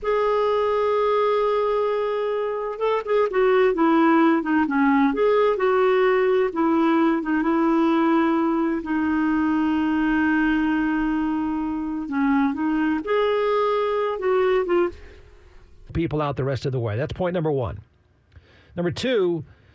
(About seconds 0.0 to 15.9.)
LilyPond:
\new Staff \with { instrumentName = "clarinet" } { \time 4/4 \tempo 4 = 129 gis'1~ | gis'2 a'8 gis'8 fis'4 | e'4. dis'8 cis'4 gis'4 | fis'2 e'4. dis'8 |
e'2. dis'4~ | dis'1~ | dis'2 cis'4 dis'4 | gis'2~ gis'8 fis'4 f'8 | }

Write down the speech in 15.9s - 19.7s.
people out the rest of the way. That's point number one. Number two,